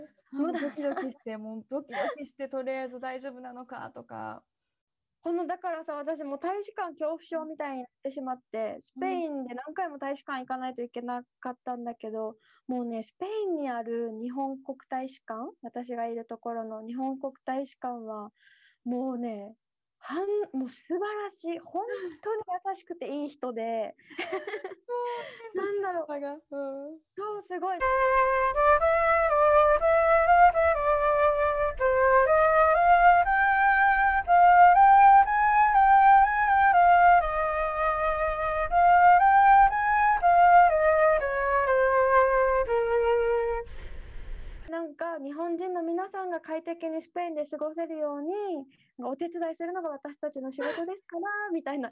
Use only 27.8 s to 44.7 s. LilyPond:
\new Staff \with { instrumentName = "flute" } { \time 4/4 \tempo 4 = 121 c''4. d''8 e''4 d''4 | e''4 f''8 e''8 d''2 | c''4 dis''4 f''4 g''4~ | g''4 f''4 g''4 gis''4 |
g''4 gis''8 g''8 f''4 dis''4~ | dis''2 f''4 g''4 | gis''4 f''4 dis''4 cis''4 | c''2 ais'2 | }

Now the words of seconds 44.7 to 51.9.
なんか日本人の皆さんが快適にスペインで過ごせるようにお手伝いするのが私たちの仕事ですからみたいな。